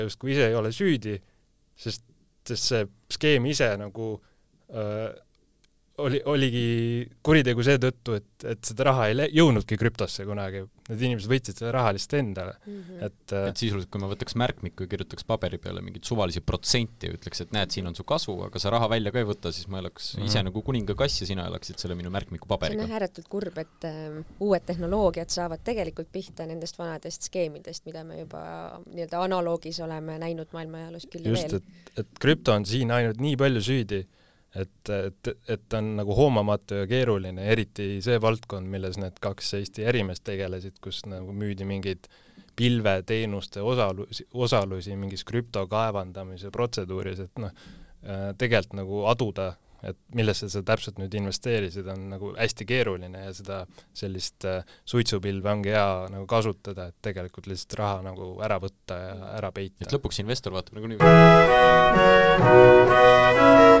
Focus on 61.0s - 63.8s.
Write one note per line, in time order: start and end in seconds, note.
61.00 61.46 E3
61.00 61.45 G#4
61.00 61.92 B4
61.00 61.49 E5
61.46 61.92 B3
61.46 62.40 F#4
61.46 61.94 D#5
61.92 62.39 F#3
61.92 62.39 A#4
61.92 62.41 C#5
62.39 62.86 B2
62.39 62.87 D#4
62.39 62.88 F#4
62.39 62.88 B4
62.87 63.34 B3
62.87 63.34 F#4
62.87 63.57 B4
62.87 63.35 D#5
63.34 63.80 C#4
63.34 63.80 E4
63.34 63.80 E5
63.57 63.80 A#4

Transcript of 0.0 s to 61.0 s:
justkui ise ei ole süüdi, sest, sest see skeem ise nagu öö, oli, oligi kuritegu seetõttu, et, et seda raha ei jõudnudki krüptosse kunagi. Need inimesed võtsid selle raha lihtsalt endale mm. -hmm. et äh, et sisuliselt, kui ma võtaks märkmiku ja kirjutaks paberi peale mingeid suvalisi protsente ja ütleks, et näed, siin on su kasu, aga sa raha välja ka ei võta, siis ma elaks mm -hmm. ise nagu kuningakass ja sina elaksid selle minu märkmiku paberiga. see on ääretult kurb, et äh, uued tehnoloogiad saavad tegelikult pihta nendest vanadest skeemidest, mida me juba nii-öelda analoogis oleme näinud maailma ajaloos küll ja veel. just, et, et krüpto on siin ainult nii palju süüdi et, et, et on nagu hoomamatu ja keeruline, eriti see valdkond, milles need kaks Eesti ärimeest tegelesid, kus nagu müüdi mingeid pilveteenuste osalusi, osalusi mingis krüpto kaevandamise protseduuris, et noh, äh, tegelikult nagu aduda, et millesse sa täpselt nüüd investeerisid, on nagu hästi keeruline ja seda sellist äh, suitsupilve ongi hea nagu kasutada, et tegelikult lihtsalt raha nagu ära võtta ja ära peita. et lõpuks investor vaatab nagunii